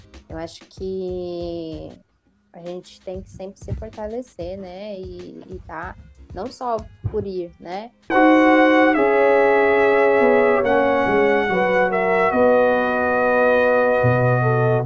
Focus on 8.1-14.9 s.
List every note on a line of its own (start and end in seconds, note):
8.10 8.96 D#4
8.10 8.95 F#4
8.10 8.95 C5
8.10 8.94 F#5
8.94 10.20 C#4
8.94 10.64 G#4
8.94 11.48 C#5
8.94 10.63 E5
10.20 10.62 B3
10.63 11.05 A#3
10.63 11.48 C#4
10.63 11.91 F#5
11.06 11.49 G#3
11.48 12.32 F#3
11.48 14.86 F#4
11.48 11.90 B4
11.90 12.31 A#4
11.90 12.31 E5
12.31 14.01 B3
12.31 14.42 B4
12.31 14.85 D#5
14.02 14.86 B2
14.42 14.84 A4